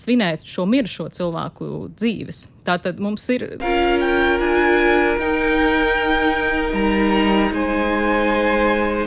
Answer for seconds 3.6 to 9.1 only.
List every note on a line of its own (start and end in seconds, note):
3.60 4.39 C#4
3.60 5.18 F4
3.60 7.50 A#4
3.60 3.99 F5
4.00 4.39 G5
4.39 5.17 D4
4.39 5.18 G#5
5.17 6.72 D#4
5.17 9.06 D#4
5.17 6.74 G5
6.72 7.50 G3
6.72 7.52 A#5
7.51 9.06 G#3
7.51 9.06 C5
7.51 9.06 G#5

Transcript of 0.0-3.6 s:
svinēt šo mirušo cilvēku dzīves. Tātad mums ir,